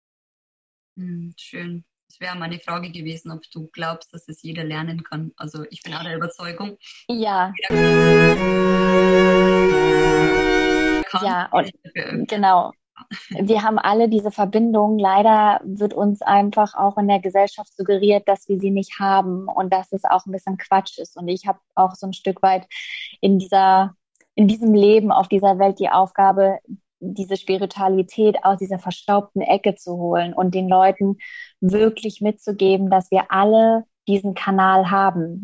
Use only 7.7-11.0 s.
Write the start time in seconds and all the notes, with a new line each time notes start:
7.70 E3 B3 G#4 G#5
8.35 F#3 F#4 A#4 C#5
9.69 D#3 F#5
10.35 D#4